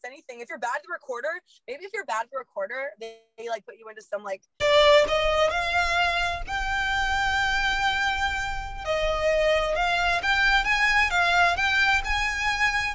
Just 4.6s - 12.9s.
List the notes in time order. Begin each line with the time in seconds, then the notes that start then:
4.60 D5
5.08 D#5
5.50 F5
6.47 G5
8.84 D#5
9.75 F5
10.22 G5
10.64 G#5
11.10 F5
11.56 G5
12.04 G#5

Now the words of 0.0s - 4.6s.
anything if you're bad at the recorder maybe if you're bad at the recorder they, they like put you into some like